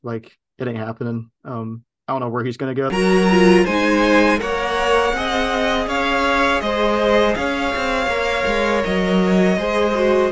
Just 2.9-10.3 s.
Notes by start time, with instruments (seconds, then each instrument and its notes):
2.90 cello F#3, viola F#4, violin A#4 A#5
3.31 viola F4
3.64 cello G#3, viola D#4, violin C5 G#5
4.38 cello A#3, viola A#4, violin C#5 F#5
5.13 cello C4, viola G#4, violin D#5
5.86 cello C#4, violin C#5 F5
6.60 cello G#3, violin C5 D#5
7.34 cello C#4, violin C#5 F5
7.76 cello C4
8.06 cello A#3, viola A#4
8.46 cello G#3
8.84 cello F#3, violin D#5
9.57 cello G#3, viola G#4, violin C5
9.95 viola F#4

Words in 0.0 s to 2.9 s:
Like, it ain't happening. Um, I don't know where he's going to go.